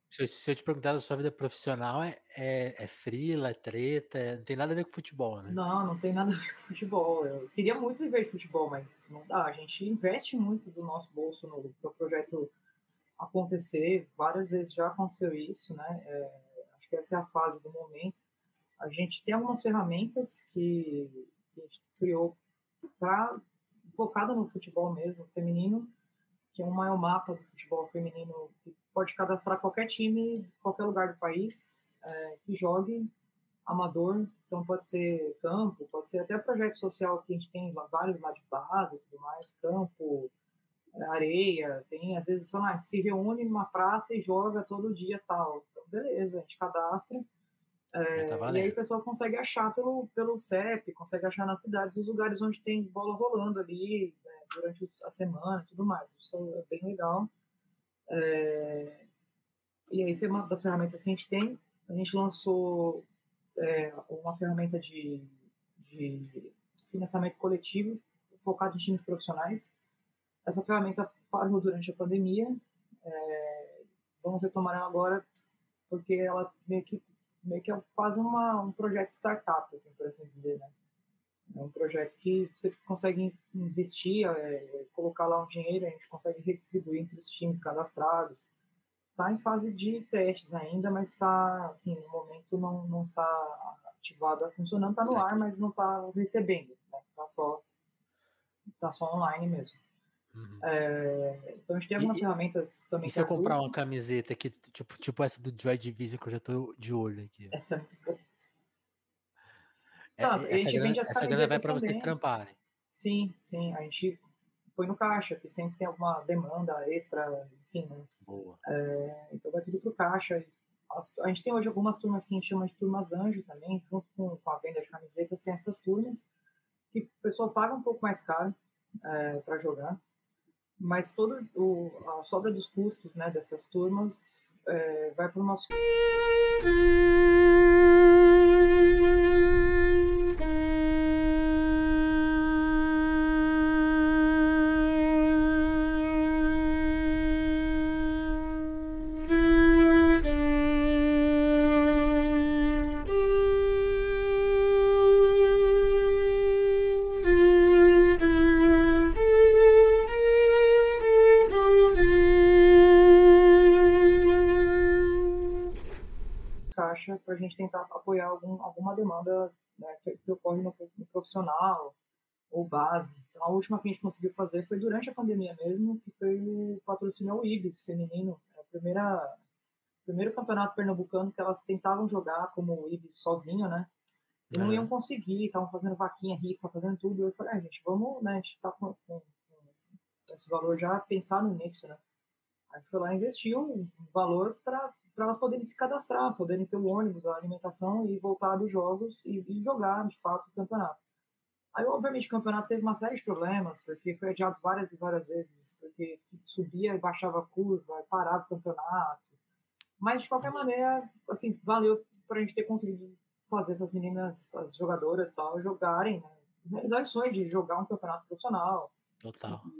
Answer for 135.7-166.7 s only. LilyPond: \new Staff \with { instrumentName = "viola" } { \time 4/4 \tempo 4 = 64 ais'4 f'2.~ | f'4 dis'2.~ | dis'1~ | dis'2~ dis'8 e'4 d'8~ |
d'2~ d'8 g'4.~ | g'2. f'4 | e'4 a'4 ais'4 a'8 g'8 | f'1 | }